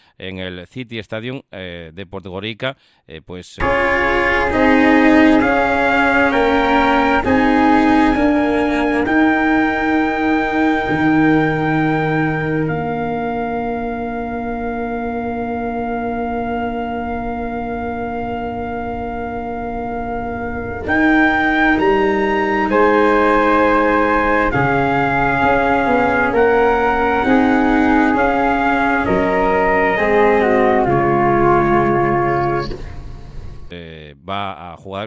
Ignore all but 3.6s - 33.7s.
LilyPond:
<<
  \new Staff \with { instrumentName = "trumpet" } { \time 4/4 \tempo 4 = 66 cis''4 dis''4 f''4 g''4 | gis''2 g''2~ | g''2 f''2~ | f''1~ |
f''2. g''4 | ais''4 gis''2 f''4~ | f''4 fis''2 f''4 | dis''2 cis''2 | }
  \new Staff \with { instrumentName = "flute" } { \time 4/4 gis'2. ais'4 | gis'4 ais'2.~ | ais'1~ | ais'1~ |
ais'1~ | ais'4 c''2 gis'4~ | gis'4 ais'4 gis'2 | ais'4 gis'8 fis'8 f'2 | }
  \new Staff \with { instrumentName = "cello" } { \time 4/4 f'4 dis'4 cis'2 | dis'4 ais4 dis'2~ | dis'2 d'2~ | d'1~ |
d'2. dis'4~ | dis'2. cis'4~ | cis'2 dis'4 cis'4~ | cis'4 c'4 gis2 | }
  \new Staff \with { instrumentName = "tuba" } { \time 4/4 cis'4 c'4 cis'4 ais4 | c'4 d'4 dis'2 | dis2 ais2~ | ais1~ |
ais2. dis'4 | g4 gis2 cis4 | cis'8 b8 ais4 c'4 cis'4 | fis4 gis4 cis2 | }
>>